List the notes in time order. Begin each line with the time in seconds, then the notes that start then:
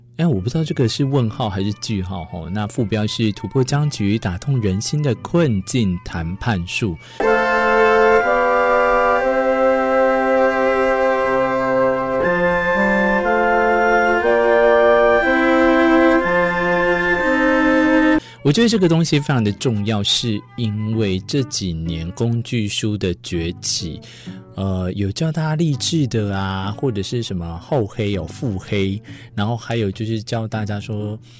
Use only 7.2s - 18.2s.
7.20 A3 A4 C5 F5
8.20 B3 G4 D5
9.20 C4 C5 E5
11.24 C3
12.22 F3 F4 A5
12.74 G3
13.23 A3 F5
14.21 A#3 D5 G5
15.22 C4 E4 C5
16.19 F3 F4 A5
17.20 C4 D#4